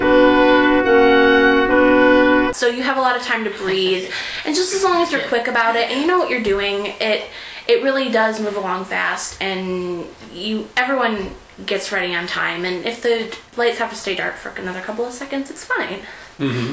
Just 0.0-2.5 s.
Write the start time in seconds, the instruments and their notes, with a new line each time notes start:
0.00 tuba B3, clarinet D4, trumpet F#4, oboe B4
0.84 tuba A#3, clarinet C#4, oboe F#5
1.66 tuba B3, clarinet D4, oboe B4